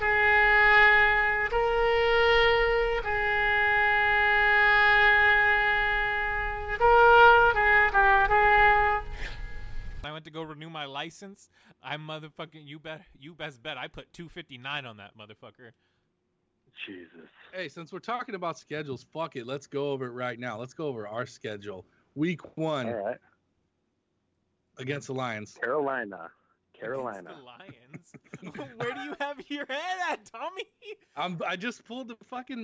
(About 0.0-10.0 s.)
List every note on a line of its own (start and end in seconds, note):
0.00 1.50 G#4
1.51 3.01 A#4
3.03 6.78 G#4
6.80 7.54 A#4
7.54 7.92 G#4
7.92 8.28 G4
8.28 9.03 G#4